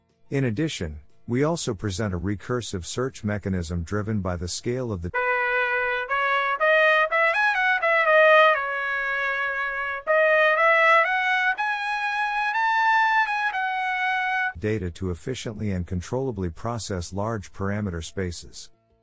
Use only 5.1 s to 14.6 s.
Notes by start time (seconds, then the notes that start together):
5.13 B4
6.08 C#5
6.59 D#5
7.10 E5
7.33 G#5
7.54 F#5
7.81 E5
8.05 D#5
8.54 C#5
10.07 D#5
10.56 E5
11.04 F#5
11.57 G#5
12.54 A5
13.26 G#5
13.53 F#5